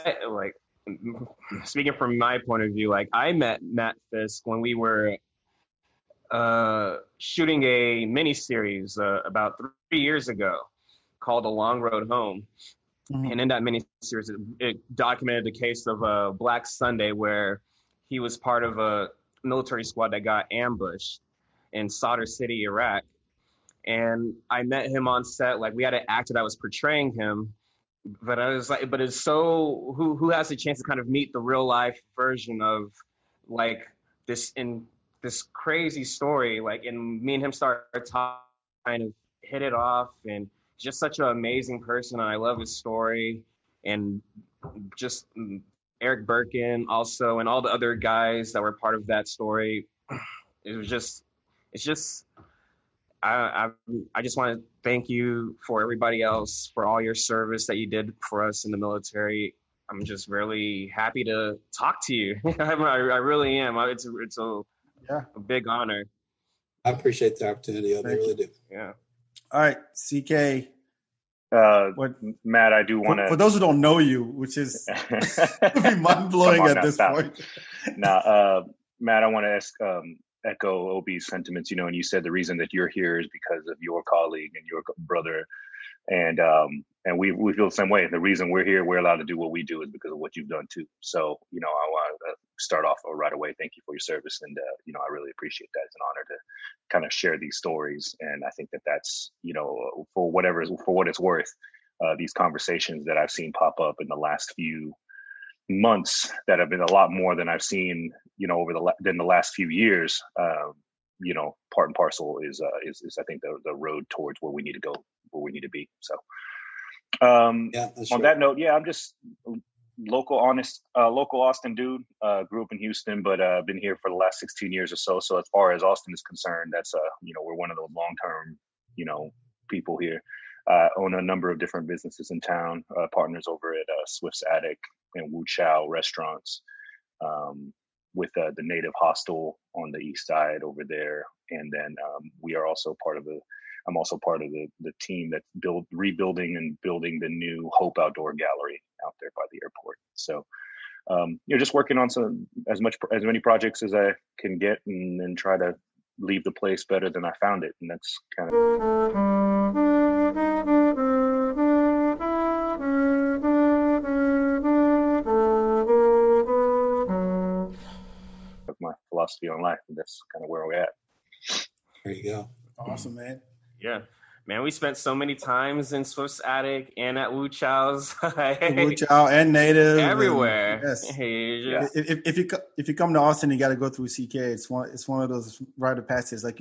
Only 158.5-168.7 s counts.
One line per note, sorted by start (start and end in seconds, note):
158.50 158.78 A#3
158.78 159.08 A3
159.13 159.72 G3
159.72 160.33 D4
160.34 160.64 D#4
160.64 160.94 D4
160.94 161.54 C4
161.54 162.16 D4
162.19 162.78 E4
162.78 163.40 C#4
163.41 164.02 D4
164.02 164.61 C#4
164.61 165.23 D4
165.24 165.85 A3
165.85 166.45 A#3
166.45 167.06 B3
167.07 167.68 F#3